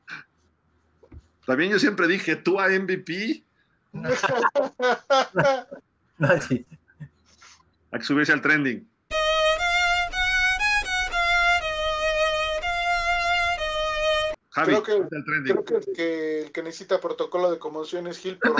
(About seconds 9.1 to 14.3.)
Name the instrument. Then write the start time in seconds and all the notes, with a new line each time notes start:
violin
9.11 D#5
9.58 F5
10.12 F#5
10.59 G#5
10.84 F#5
11.12 F5
11.60 D#5
12.62 F5
13.57 D#5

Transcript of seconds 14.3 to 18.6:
Javi, creo que, el, creo que, el que necesita protocolo de conmoción es Gil por